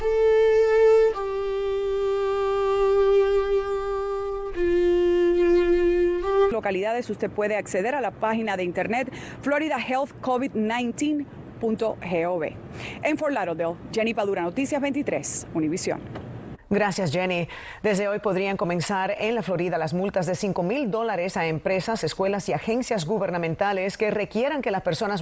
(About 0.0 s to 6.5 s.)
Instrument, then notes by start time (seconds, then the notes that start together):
viola
0.00 A4
1.14 G4
4.54 F4
6.23 G4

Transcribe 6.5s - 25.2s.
localidades usted puede acceder a la página de internet Florida Health COVID-19 En Fort Lauderdale, Jenny Padura, Noticias 23, Univisión. Gracias, Jenny. Desde hoy podrían comenzar en la Florida las multas de 5 mil dólares a empresas, escuelas y agencias gubernamentales que requieran que las personas